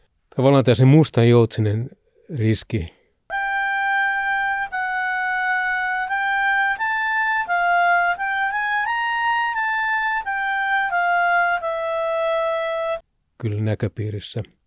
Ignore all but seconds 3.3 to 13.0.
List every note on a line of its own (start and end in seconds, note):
3.30 4.68 G5
4.71 6.08 F#5
6.08 6.77 G5
6.77 7.46 A5
7.47 8.16 F5
8.17 8.51 G5
8.51 8.85 G#5
8.85 9.54 A#5
9.54 10.23 A5
10.24 10.90 G5
10.90 11.59 F5
11.60 12.98 E5